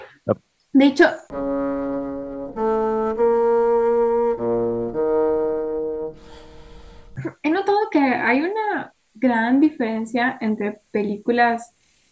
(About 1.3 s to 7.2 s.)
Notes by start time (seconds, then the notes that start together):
1.30 C#3
2.55 A3
3.16 A#3
4.36 A#2
4.92 D#3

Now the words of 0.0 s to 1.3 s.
De hecho,